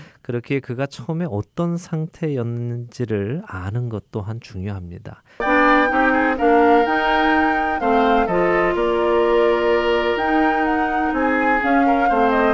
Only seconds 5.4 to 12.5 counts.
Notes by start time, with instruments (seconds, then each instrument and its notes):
5.40 bassoon B3, clarinet D4, oboe D5, flute G5
5.87 bassoon C4, clarinet D#4, oboe G4
6.12 oboe G#4
6.37 bassoon A#3, clarinet D4, oboe A#4, flute F5
6.85 bassoon D#4, clarinet D#4, flute G5
7.79 bassoon A3, clarinet C4, oboe C5, flute F5
8.26 bassoon F3, clarinet F4, oboe A4, flute D#5
8.74 bassoon A#3, oboe A#4, flute D5
10.15 bassoon D#4, clarinet D#4, flute G5
10.65 flute F#5
11.12 bassoon C4, oboe G#4, flute G#5
11.60 clarinet C#4, bassoon C#4, flute F5
11.86 oboe A#4
12.08 bassoon A3, clarinet C4, oboe C5
12.30 flute D#5